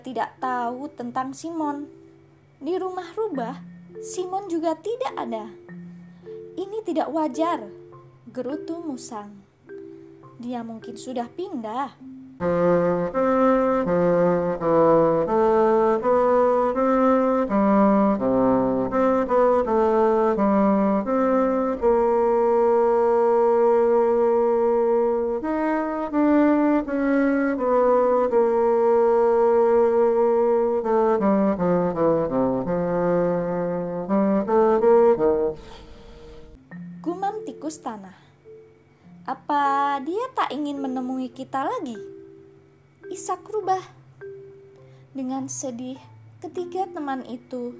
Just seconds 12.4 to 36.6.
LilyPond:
\new Staff \with { instrumentName = "bassoon" } { \time 4/4 \tempo 4 = 83 f4 c'4 f4 e4 | a4 b4 c'4 g4 | c4 c'8 b8 a4 g4 | c'4 ais2.~ |
ais2 dis'4 d'4 | cis'4 b4 ais2~ | ais4. a8 g8 f8 e8 c8 | f2 g8 a8 ais8 dis8 | }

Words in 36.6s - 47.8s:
Gumam tikus tanah. Apa dia tak ingin menemui kita lagi? Isak rubah. Dengan sedih, ketiga teman itu